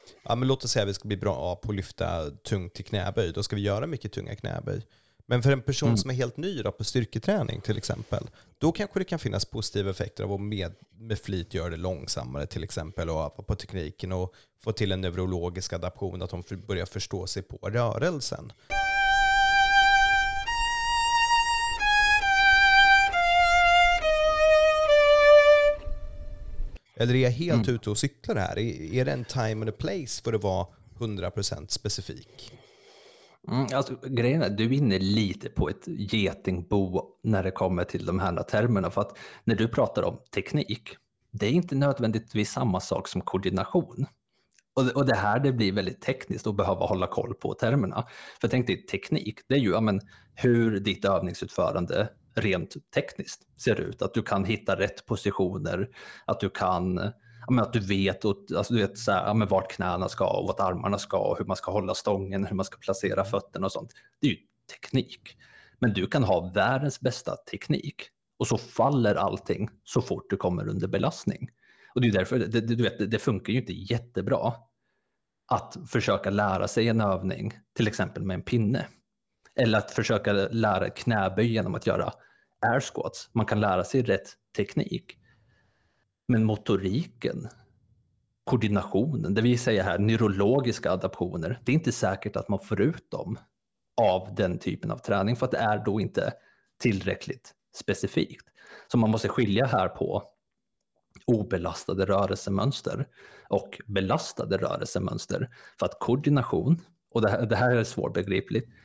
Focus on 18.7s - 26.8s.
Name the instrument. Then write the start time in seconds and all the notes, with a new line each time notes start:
violin
18.70 G5
20.46 A#5
21.79 G#5
22.21 G5
23.12 F5
24.01 D#5
24.88 D5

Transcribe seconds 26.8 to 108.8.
Eller är jag helt mm. ute och cyklar här? Är, är det en time and a place för att vara 100% specifik? Mm, alltså, grejen är, du är inne lite på ett getingbo när det kommer till de här termerna. För att när du pratar om teknik, det är inte nödvändigtvis samma sak som koordination. Och, och det här det blir väldigt tekniskt att behöva hålla koll på termerna. För tänk dig teknik, det är ju ja, men, hur ditt övningsutförande rent tekniskt ser ut. Att du kan hitta rätt positioner, att du kan men att du vet, och, alltså, du vet så här, men vart knäna ska och vart armarna ska och hur man ska hålla stången, hur man ska placera fötterna och sånt. Det är ju teknik. Men du kan ha världens bästa teknik och så faller allting så fort du kommer under belastning. Och det är därför, det, du vet, det funkar ju inte jättebra att försöka lära sig en övning, till exempel med en pinne. Eller att försöka lära knäböj genom att göra air squats. Man kan lära sig rätt teknik. Men motoriken, koordinationen, det vill säga här neurologiska adaptioner, det är inte säkert att man får ut dem av den typen av träning för att det är då inte tillräckligt specifikt. Så man måste skilja här på obelastade rörelsemönster och belastade rörelsemönster. För att koordination, och det här, det här är svårbegripligt,